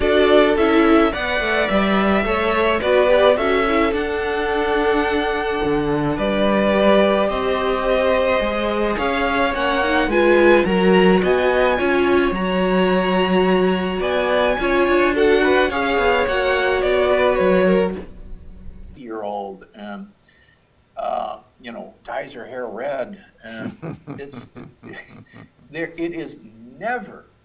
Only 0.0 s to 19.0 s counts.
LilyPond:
<<
  \new Staff \with { instrumentName = "violin" } { \time 4/4 \tempo 4 = 107 d''4 e''4 fis''4 e''4~ | e''4 d''4 e''4 fis''4~ | fis''2. d''4~ | d''4 dis''2. |
f''4 fis''4 gis''4 ais''4 | gis''2 ais''2~ | ais''4 gis''2 fis''4 | f''4 fis''4 d''4 cis''4 | }
  \new Staff \with { instrumentName = "violin" } { \time 4/4 a'2 d''2 | cis''4 b'4 a'2~ | a'2. b'4~ | b'4 c''2. |
cis''2 b'4 ais'4 | dis''4 cis''2.~ | cis''4 d''4 cis''4 a'8 b'8 | cis''2~ cis''8 b'4 ais'8 | }
  \new Staff \with { instrumentName = "viola" } { \time 4/4 fis'4 e'4 b'2 | a'4 fis'8 g'8 fis'8 e'8 d'4~ | d'1 | g'2. gis'4~ |
gis'4 cis'8 dis'8 f'4 fis'4~ | fis'4 f'4 fis'2~ | fis'2 f'4 fis'4 | gis'4 fis'2. | }
  \new Staff \with { instrumentName = "cello" } { \time 4/4 d'4 cis'4 b8 a8 g4 | a4 b4 cis'4 d'4~ | d'2 d4 g4~ | g4 c'2 gis4 |
cis'4 ais4 gis4 fis4 | b4 cis'4 fis2~ | fis4 b4 cis'8 d'4. | cis'8 b8 ais4 b4 fis4 | }
>>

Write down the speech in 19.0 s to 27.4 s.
year old and, uh, you know, dyes her hair red. And it's, there, it is never